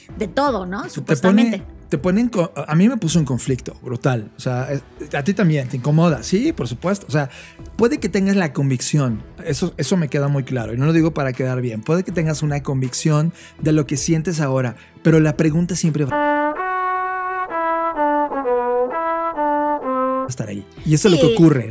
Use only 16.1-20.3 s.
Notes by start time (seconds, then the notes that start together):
16.10 D4
16.56 F#4
17.49 E4
17.95 D4
18.32 C#4
18.43 B3
18.91 E4
19.35 D4
19.82 C4